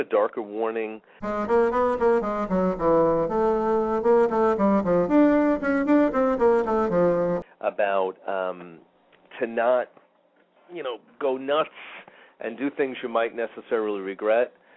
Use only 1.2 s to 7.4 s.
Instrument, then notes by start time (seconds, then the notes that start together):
bassoon
1.22 G#3
1.47 A#3
1.71 B3
1.99 A#3
2.21 G#3
2.49 F#3
2.78 E3
3.28 A3
4.02 A#3
4.30 A3
4.57 G3
4.83 F3
5.08 D4
5.61 C#4
5.85 D4
6.12 C4
6.38 A#3
6.65 A3
6.89 F3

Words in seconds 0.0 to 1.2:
a darker warning